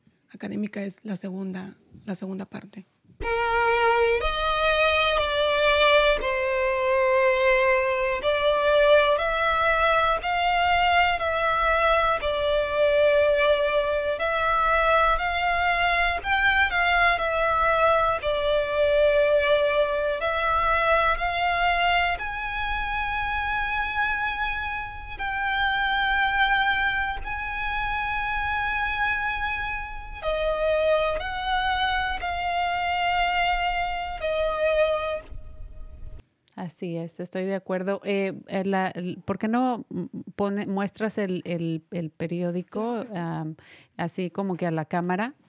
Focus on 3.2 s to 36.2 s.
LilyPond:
\new Staff \with { instrumentName = "violin" } { \time 4/4 \tempo 4 = 60 ais'4 dis''4 d''4 c''4~ | c''4 d''4 e''4 f''4 | e''4 d''2 e''4 | f''4 g''8 f''8 e''4 d''4~ |
d''4 e''4 f''4 gis''4~ | gis''2 g''2 | gis''2. dis''4 | fis''4 f''2 dis''4 | }